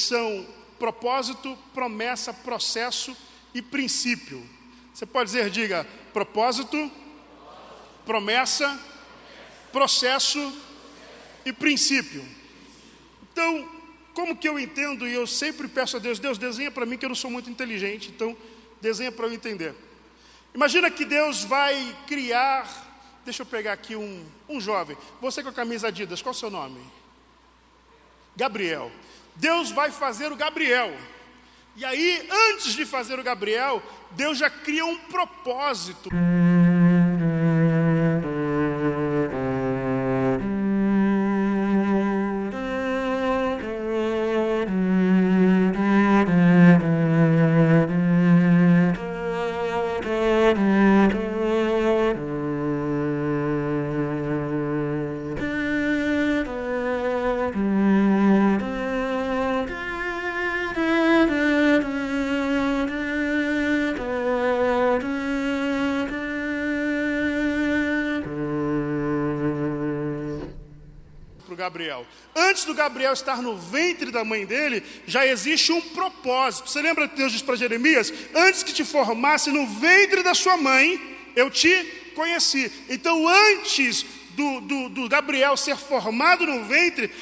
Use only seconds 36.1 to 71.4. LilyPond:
\new Staff \with { instrumentName = "cello" } { \time 4/4 \tempo 4 = 56 f4 e4 d4 c4 | g2 c'4 a4 | fis4 g8 f8 e4 f4 | ais4 a8 g8 a4 d4~ |
d2 d'4 b4 | g4 c'4 f'4 e'8 d'8 | cis'4 d'4 b4 cis'4 | d'2 d2 | }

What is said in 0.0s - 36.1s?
são propósito, promessa, processo e princípio. Você pode dizer, diga, propósito, promessa, processo e princípio. Então, como que eu entendo e eu sempre peço a Deus, Deus desenha para mim que eu não sou muito inteligente, então desenha para eu entender. Imagina que Deus vai criar, deixa eu pegar aqui um, um jovem, você com a camisa Adidas, qual o seu nome? Gabriel. Deus vai fazer o Gabriel. E aí, antes de fazer o Gabriel, Deus já cria um propósito